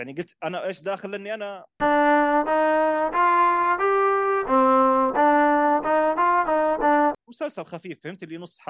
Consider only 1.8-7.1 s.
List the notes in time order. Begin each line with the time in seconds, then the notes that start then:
1.80 D4
2.45 D#4
3.13 F4
3.78 G4
4.47 C4
5.15 D4
5.84 D#4
6.16 F4
6.45 D#4
6.81 D4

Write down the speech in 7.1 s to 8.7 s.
مسلسل خفيف فهمت؟ اللي نص ح...